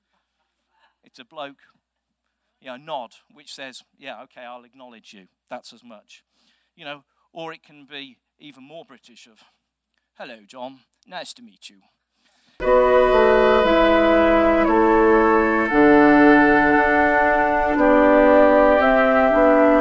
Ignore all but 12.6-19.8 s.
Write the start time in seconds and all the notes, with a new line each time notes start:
12.60 B3 F#4 B4 D#5
13.11 A3
13.63 G#3 E4 E5
14.64 A3 A4 C#5
15.68 D3 D4 F#5
16.75 D4
17.76 B3 G4 D5
18.78 C4 E5
19.31 B3 D4